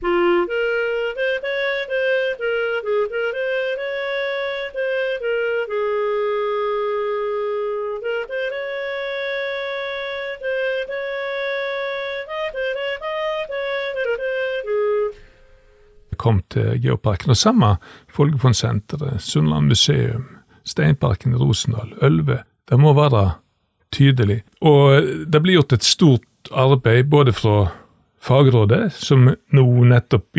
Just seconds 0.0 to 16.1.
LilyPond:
\new Staff \with { instrumentName = "clarinet" } { \time 4/4 \tempo 4 = 127 f'4 ais'4. c''8 cis''4 | c''4 ais'4 gis'8 ais'8 c''4 | cis''2 c''4 ais'4 | gis'1~ |
gis'4 ais'8 c''8 cis''2~ | cis''2 c''4 cis''4~ | cis''2 dis''8 c''8 cis''8 dis''8~ | dis''8 cis''4 c''16 ais'16 c''4 gis'4 | }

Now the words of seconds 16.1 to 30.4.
kommet til Geoparken. Og samme Folkfondsenteret, Sunnland museum, Steinparken i Rosendal, Ølve. Det må være tydelig. Og det blir gjort et stort arbeid både fra fagrådet, som nå nettopp